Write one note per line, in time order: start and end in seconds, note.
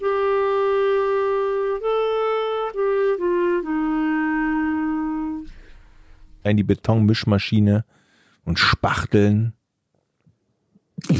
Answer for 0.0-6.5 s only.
0.00 1.81 G4
1.81 2.71 A4
2.74 3.17 G4
3.17 3.62 F4
3.62 5.44 D#4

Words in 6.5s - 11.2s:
in die Betonmischmaschine und spachteln. Ich